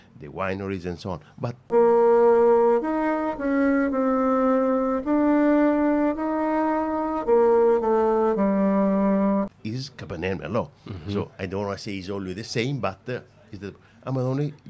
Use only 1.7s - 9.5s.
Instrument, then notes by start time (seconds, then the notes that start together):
bassoon
1.70 A#3
2.81 D#4
3.38 C#4
3.91 C4
5.04 D4
6.15 D#4
7.26 A#3
7.80 A3
8.35 G3